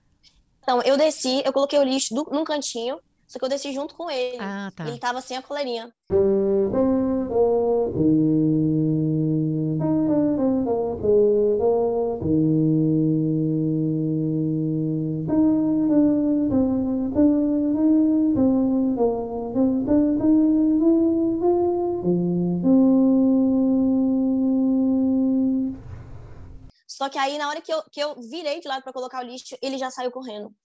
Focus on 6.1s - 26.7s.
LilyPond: \new Staff \with { instrumentName = "tuba" } { \time 4/4 \tempo 4 = 98 g4 c'4 ais4 dis4~ | dis2 dis'8 d'8 c'8 ais8 | gis4 ais4 dis2~ | dis2. dis'4 |
d'4 c'4 d'4 dis'4 | c'4 ais4 c'8 d'8 dis'4 | e'4 f'4 f4 c'4~ | c'1 | }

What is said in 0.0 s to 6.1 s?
Então, eu desci, eu coloquei o lixo do, num cantinho, só que eu desci junto com ele. Ah, tá. Ele tava sem a coleirinha.